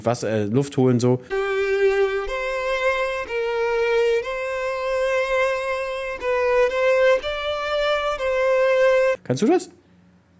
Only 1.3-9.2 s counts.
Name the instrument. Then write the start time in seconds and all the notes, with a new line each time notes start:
violin
1.30 G4
2.27 C5
3.27 A#4
4.22 C5
6.20 B4
6.69 C5
7.22 D5
8.18 C5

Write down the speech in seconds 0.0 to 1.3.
Wasser, äh, Luft holen, so.